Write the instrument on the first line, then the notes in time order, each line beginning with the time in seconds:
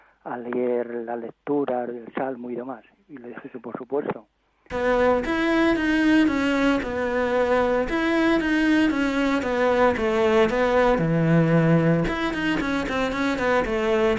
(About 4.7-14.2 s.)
cello
4.71 B3
5.25 E4
5.76 D#4
6.27 C#4
6.82 B3
7.89 E4
8.40 D#4
8.90 C#4
9.42 B3
9.96 A3
10.49 B3
10.98 E3
12.08 E4
12.33 D#4
12.60 C#4
12.88 C4
13.12 C#4
13.38 B3
13.65 A3